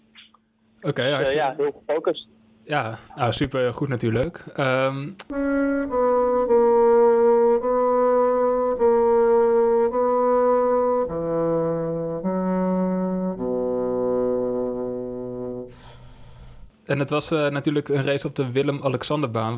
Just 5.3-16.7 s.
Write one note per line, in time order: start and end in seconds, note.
5.30 5.88 C#4
5.89 6.46 B3
6.46 7.60 A#3
7.60 8.75 B3
8.78 9.89 A#3
9.89 11.05 B3
11.08 12.22 E3
12.22 13.36 F#3
13.36 15.66 B2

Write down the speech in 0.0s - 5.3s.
Oké, okay, hartstikke... ja, heel gefocust. Ja, nou, super goed natuurlijk. Um,